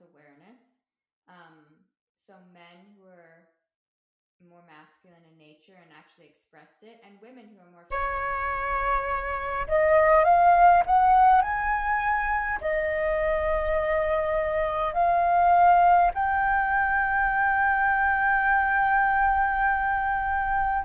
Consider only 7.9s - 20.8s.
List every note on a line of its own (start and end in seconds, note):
7.90 9.66 C#5
9.67 10.24 D#5
10.24 10.83 F5
10.86 11.41 F#5
11.41 12.59 G#5
12.61 14.93 D#5
14.93 16.11 F5
16.14 20.84 G5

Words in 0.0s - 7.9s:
awareness. Um so men who are more masculine in nature and actually expressed it, and women who are more